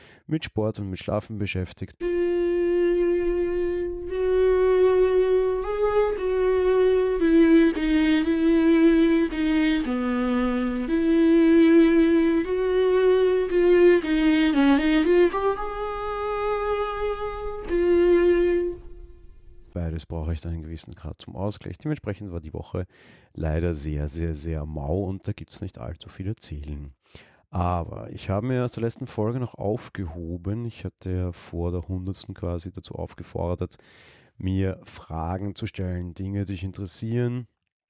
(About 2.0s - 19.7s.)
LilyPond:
\new Staff \with { instrumentName = "viola" } { \time 4/4 \tempo 4 = 115 f'1 | fis'2. gis'4 | fis'2 e'4 dis'4 | e'2 dis'4 b4~ |
b4 e'2. | fis'2 f'4 dis'4 | cis'8 dis'8 f'8 g'8 gis'2~ | gis'2 f'2 | }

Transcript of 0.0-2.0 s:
mit Sport und mit Schlafen beschäftigt.